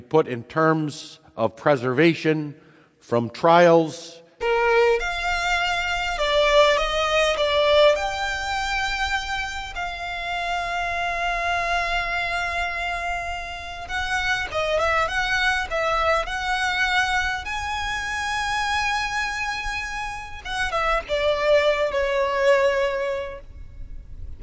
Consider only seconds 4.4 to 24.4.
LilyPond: \new Staff \with { instrumentName = "violin" } { \time 4/4 \tempo 4 = 101 ais'4 f''2 d''4 | dis''4 d''4 g''2~ | g''4 f''2.~ | f''1 |
fis''4 dis''8 e''8 fis''4 e''4 | fis''2 gis''2~ | gis''2. fis''8 e''8 | d''4. cis''2~ cis''8 | }